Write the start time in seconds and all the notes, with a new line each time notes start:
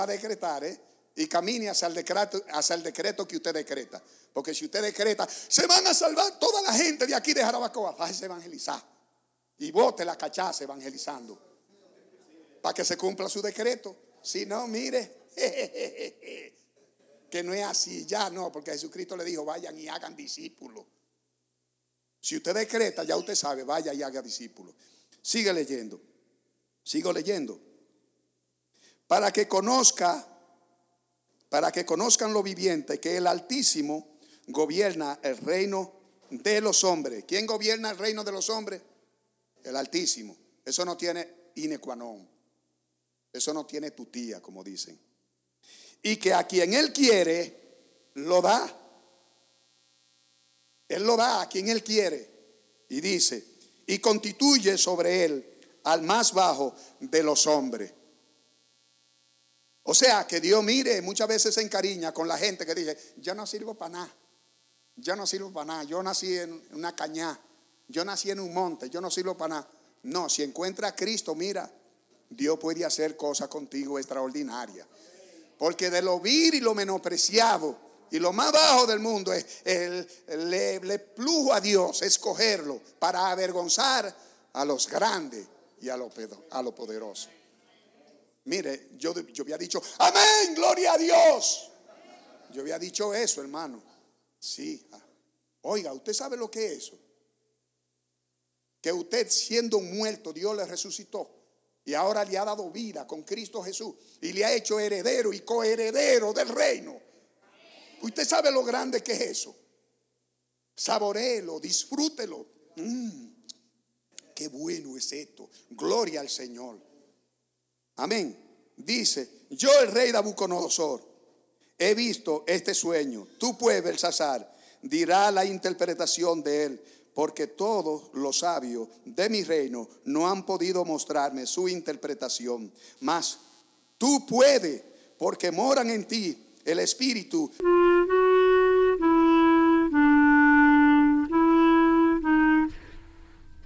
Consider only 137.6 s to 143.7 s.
137.60 F4
138.06 F#4
138.98 E4
139.90 D4
141.29 E4
142.20 D#4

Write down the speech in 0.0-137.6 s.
a decretar, ¿eh? Y camine hacia el, decreto, hacia el decreto que usted decreta. Porque si usted decreta, se van a salvar toda la gente de aquí de Jarabacoa. Váyase a evangelizar. Y bote la cachaza evangelizando para que se cumpla su decreto. Si no, mire, que no es así, ya no, porque Jesucristo le dijo, vayan y hagan discípulos. Si usted decreta, ya usted sabe, vaya y haga discípulos. Sigue leyendo, sigo leyendo. Para que conozca, para que conozcan lo viviente, que el Altísimo gobierna el reino de los hombres. ¿Quién gobierna el reino de los hombres? El Altísimo. Eso no tiene inequanón. Eso no tiene tu tía, como dicen. Y que a quien Él quiere, lo da. Él lo da a quien Él quiere. Y dice, y constituye sobre Él al más bajo de los hombres. O sea, que Dios mire, muchas veces se encariña con la gente que dice, yo no sirvo para nada. Yo no sirvo para nada. Yo nací en una cañá. Yo nací en un monte. Yo no sirvo para nada. No, si encuentra a Cristo, mira, Dios puede hacer cosas contigo extraordinarias. Porque de lo vil y lo menospreciado y lo más bajo del mundo es el, le, le plujo a Dios escogerlo para avergonzar a los grandes y a los a lo poderosos. Mire, yo, yo había dicho, amén, gloria a Dios. Yo había dicho eso, hermano. Sí. Oiga, ¿usted sabe lo que es eso? Que usted siendo muerto, Dios le resucitó y ahora le ha dado vida con Cristo Jesús y le ha hecho heredero y coheredero del reino. Usted sabe lo grande que es eso. Saboréelo, disfrútelo. Mm, qué bueno es esto. Gloria al Señor. Amén. Dice, yo el rey Nabucodonosor he visto este sueño. Tú puedes, Belsasar, dirá la interpretación de él, porque todos los sabios de mi reino no han podido mostrarme su interpretación. Mas tú puedes, porque moran en ti el espíritu